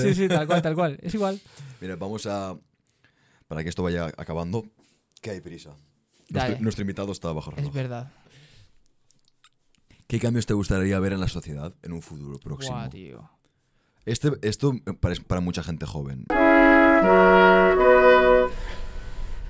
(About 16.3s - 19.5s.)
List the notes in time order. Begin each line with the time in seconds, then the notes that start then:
16.30 C#4 E4 G#4 E5
17.01 F#3 F#4 A#4
17.75 B3 B4 D#5